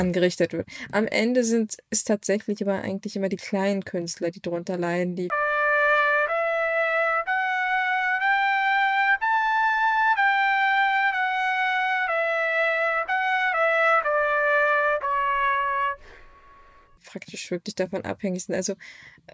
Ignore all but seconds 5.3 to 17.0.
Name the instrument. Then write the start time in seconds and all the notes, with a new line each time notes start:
trumpet
5.30 D5
6.28 E5
7.26 F#5
8.20 G5
9.21 A5
10.16 G5
11.12 F#5
12.07 E5
13.08 F#5
13.53 E5
14.03 D5
15.01 C#5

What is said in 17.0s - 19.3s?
praktisch wirklich davon abhängig sind. Also